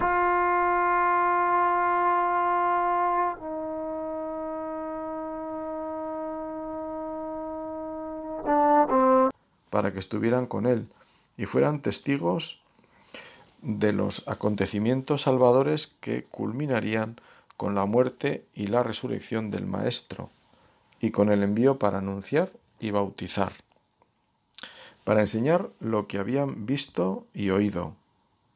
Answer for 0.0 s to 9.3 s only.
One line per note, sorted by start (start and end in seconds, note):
0.00 3.37 F4
3.37 8.44 D#4
8.45 8.88 D4
8.90 9.31 C4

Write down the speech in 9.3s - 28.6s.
para que estuvieran con él y fueran testigos de los acontecimientos salvadores que culminarían con la muerte y la resurrección del Maestro, y con el envío para anunciar y bautizar para enseñar lo que habían visto y oído.